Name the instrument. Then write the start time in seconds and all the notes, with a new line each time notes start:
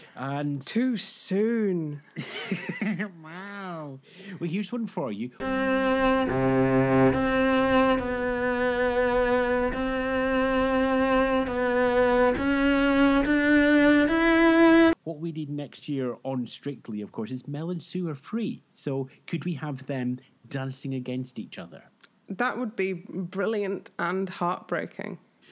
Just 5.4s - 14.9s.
cello
5.40 C4
6.29 C3
7.13 C4
7.98 B3
9.73 C4
11.46 B3
12.37 C#4
13.25 D4
14.08 E4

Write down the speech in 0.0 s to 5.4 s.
And too soon. wow. Well, here's one for you.